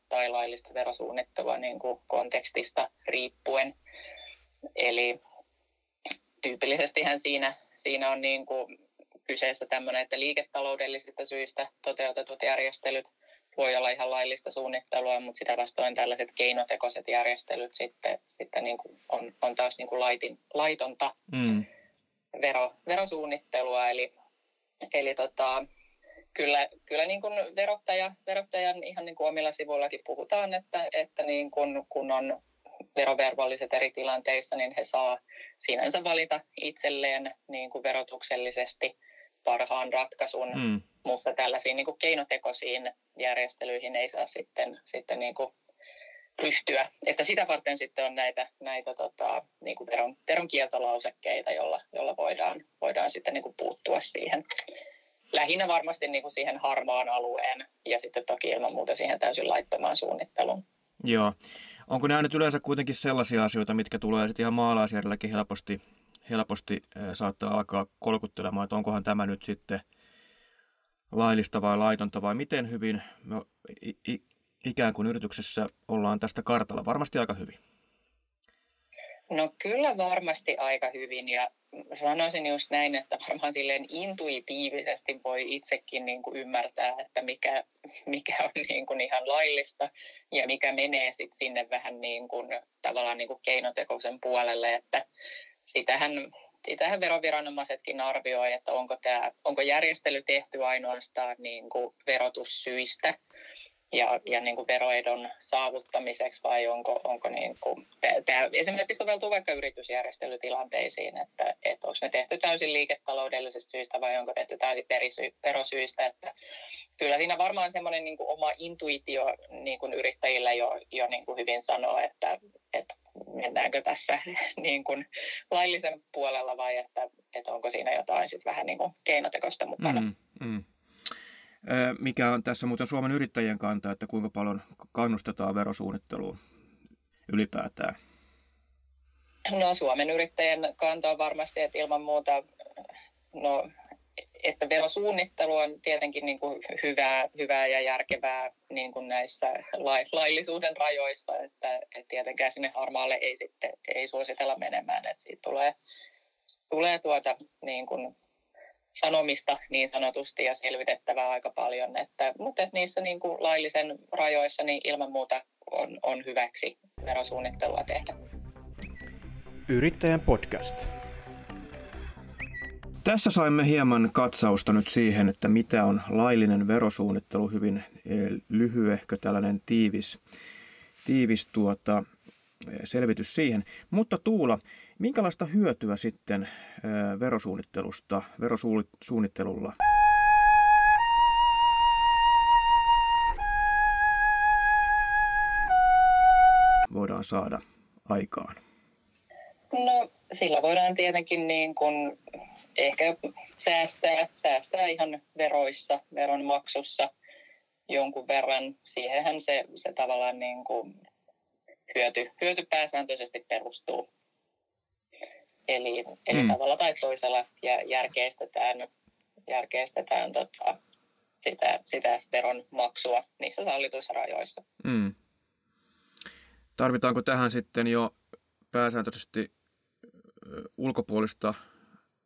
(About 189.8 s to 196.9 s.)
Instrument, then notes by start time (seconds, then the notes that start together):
flute
189.80 G#5
190.97 A#5
193.37 G#5
195.67 F#5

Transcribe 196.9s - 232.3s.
voidaan saada aikaan? No sillä voidaan tietenkin niin kuin ehkä säästää, säästää ihan veroissa, veron maksussa– jonkun verran. Siihenhän se, se tavallaan niin kuin hyöty, hyöty pääsääntöisesti perustuu. Eli, eli mm. tavalla tai toisella järkeistetään, järkeistetään tota, sitä, sitä veron maksua niissä sallituissa rajoissa. Mm. Tarvitaanko tähän sitten jo pääsääntöisesti ulkopuolista